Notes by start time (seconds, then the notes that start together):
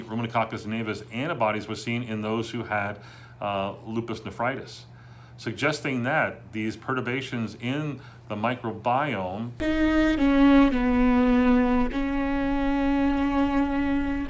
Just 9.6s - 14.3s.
9.60 D#4
10.17 C#4
10.71 B3
11.92 C#4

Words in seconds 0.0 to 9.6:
Ruminococcus gnavus antibodies was seen in those who had uh, lupus nephritis, suggesting that these perturbations in the microbiome